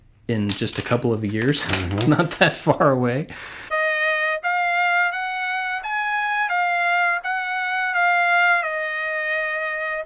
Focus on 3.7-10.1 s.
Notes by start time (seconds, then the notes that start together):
3.70 D#5
4.43 F5
5.11 F#5
5.83 G#5
6.49 F5
7.23 F#5
7.94 F5
8.63 D#5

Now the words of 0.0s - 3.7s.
in just a couple of years not that far away.